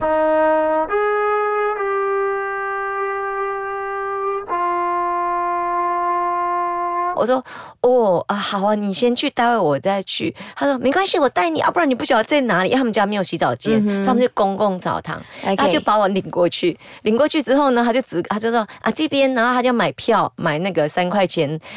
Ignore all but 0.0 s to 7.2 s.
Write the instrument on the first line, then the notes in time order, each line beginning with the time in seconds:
trombone
0.00 D#4
0.88 G#4
1.76 G4
4.49 F4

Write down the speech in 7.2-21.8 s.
我说，哦，啊，好啊，你先去，待会我再去。他说，没关系，我带你，啊，不然你不晓得在哪里，因为他们家没有洗澡间，所以他们就公共澡堂他就把我领过去，领过去之后呢，他就只他就说啊这边，然后他就买票，买那个三块钱，